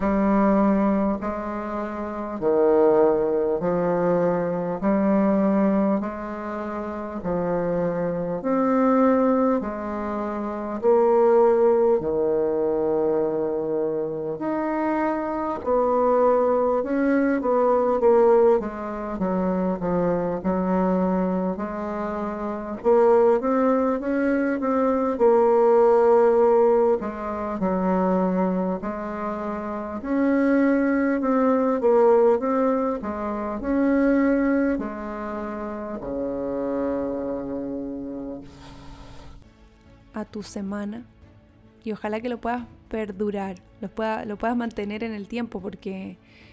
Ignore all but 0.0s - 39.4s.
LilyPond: \new Staff \with { instrumentName = "bassoon" } { \time 4/4 \tempo 4 = 50 g4 gis4 dis4 f4 | g4 gis4 f4 c'4 | gis4 ais4 dis2 | dis'4 b4 cis'8 b8 ais8 gis8 |
fis8 f8 fis4 gis4 ais8 c'8 | cis'8 c'8 ais4. gis8 fis4 | gis4 cis'4 c'8 ais8 c'8 gis8 | cis'4 gis4 cis2 | }